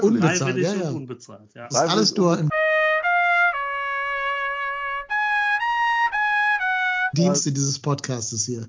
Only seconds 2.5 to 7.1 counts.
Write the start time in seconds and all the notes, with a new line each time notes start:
2.50 D#5
3.03 F5
3.53 C#5
5.09 G#5
5.59 A#5
6.11 G#5
6.59 F#5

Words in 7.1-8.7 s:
Dienste dieses Podcastes hier.